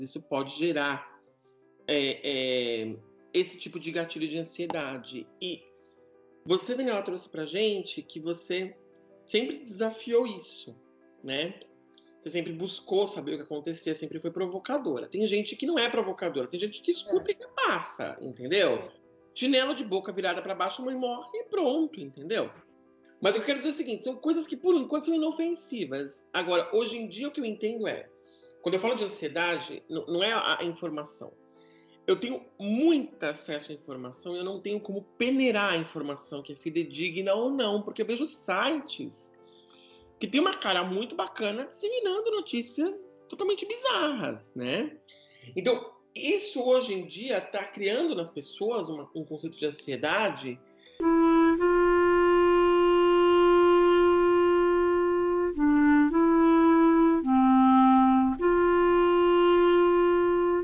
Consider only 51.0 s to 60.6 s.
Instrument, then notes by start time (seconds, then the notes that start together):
clarinet
51.00 E4
51.57 F4
55.54 D4
56.10 E4
57.22 C4
58.39 F4